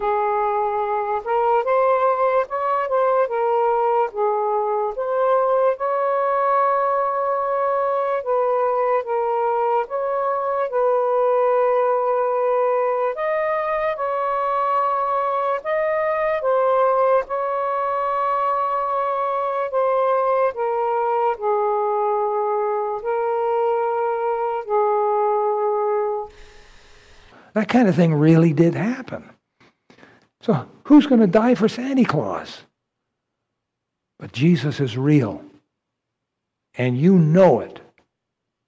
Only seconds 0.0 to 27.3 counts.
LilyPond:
\new Staff \with { instrumentName = "saxophone" } { \time 4/4 \tempo 4 = 73 gis'4. ais'8 c''4 cis''8 c''8 | ais'4 gis'4 c''4 cis''4~ | cis''2 b'4 ais'4 | cis''4 b'2. |
dis''4 cis''2 dis''4 | c''4 cis''2. | c''4 ais'4 gis'2 | ais'2 gis'2 | }